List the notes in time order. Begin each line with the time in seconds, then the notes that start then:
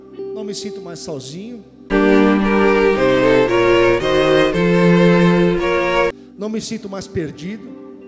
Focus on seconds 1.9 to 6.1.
1.90 G3 A#3 D4 G4
2.39 D4 G4 A#4
2.94 C3 D#4 C5
3.22 A4
3.46 A#2 F4 A#4 C#5
3.99 D#3 F#4 C5 D#5
4.52 F3 F4 A4 C5
5.57 A#3 A#4 C#5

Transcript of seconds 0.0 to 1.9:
não me sinto mais sozinho,